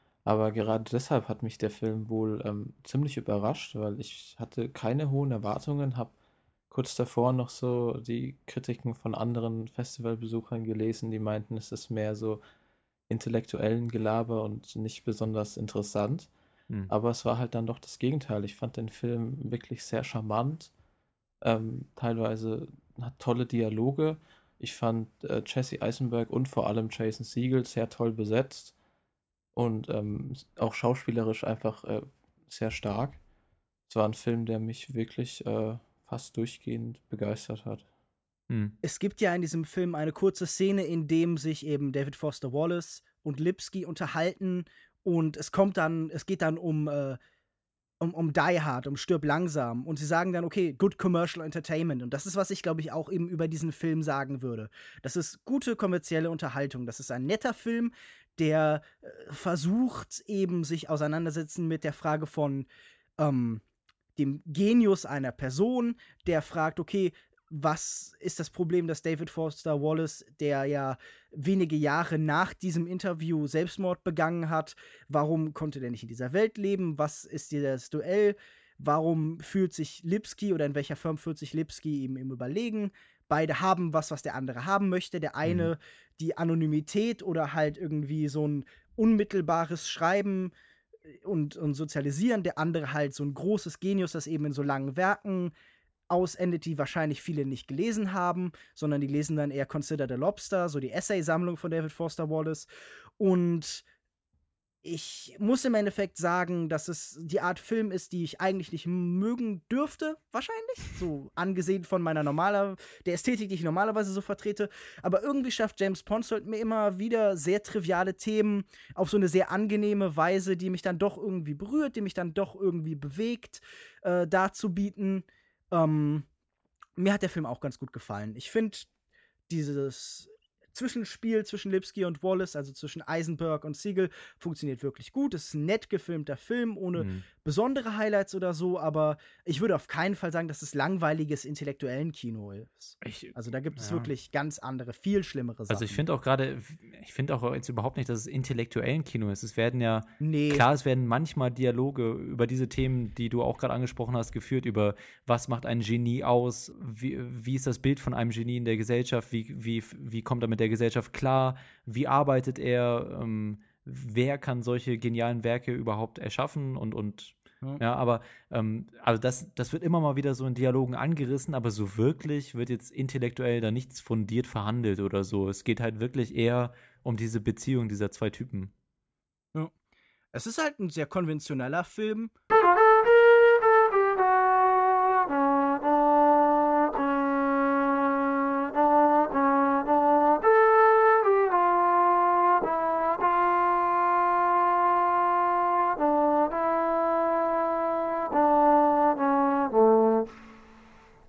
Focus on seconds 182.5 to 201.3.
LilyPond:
\new Staff \with { instrumentName = "trombone" } { \time 4/4 \tempo 4 = 108 a'16 f'16 a'8 ais'4 a'8 g'8 fis'4~ | fis'4 cis'4 d'2 | cis'2.~ cis'16 d'8.~ | d'16 cis'4 d'4 a'4. g'16~ |
g'16 f'2 e'4 f'8.~ | f'1~ | f'16 d'4 e'2~ e'8.~ | e'8 d'4. cis'4 a4 | }